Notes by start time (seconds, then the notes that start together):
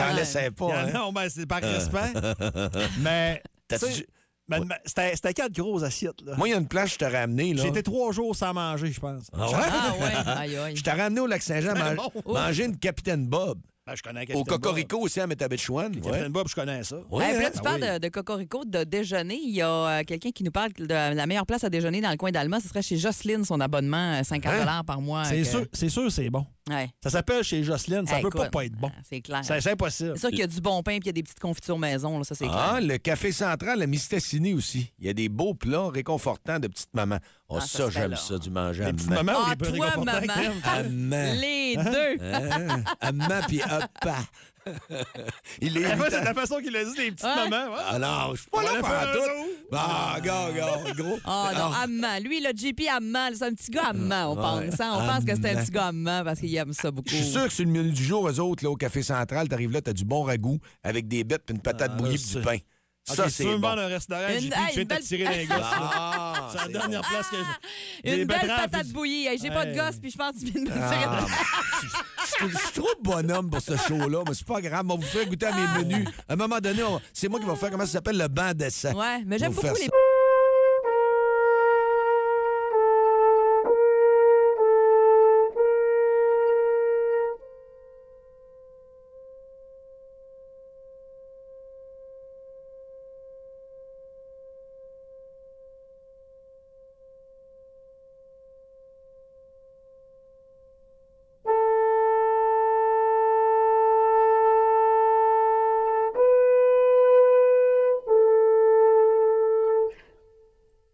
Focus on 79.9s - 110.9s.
79.91 C5
80.84 A#4
82.71 A4
83.66 A#4
84.56 A4
85.55 A#4
87.39 C5
101.45 A4
106.15 B4
108.06 A4